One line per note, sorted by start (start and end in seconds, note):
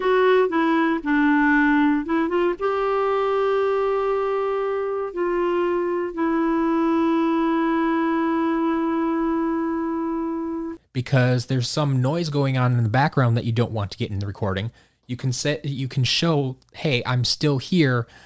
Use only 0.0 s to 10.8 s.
0.00 0.48 F#4
0.48 1.00 E4
1.03 2.05 D4
2.05 2.28 E4
2.28 2.54 F4
2.59 5.13 G4
5.13 6.14 F4
6.14 10.75 E4